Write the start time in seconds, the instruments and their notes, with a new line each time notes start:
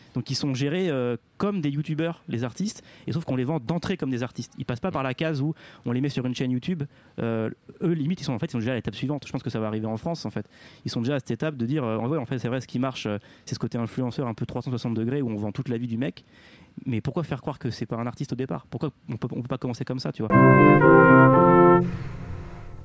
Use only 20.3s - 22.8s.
20.30 tuba C3, trombone G3, horn E4, trumpet C5
20.55 tuba D3, horn F4
20.79 tuba E3, trombone C4, horn G4, trumpet A#4
21.06 tuba C3, horn E4
21.32 tuba F3, horn F4, trumpet A4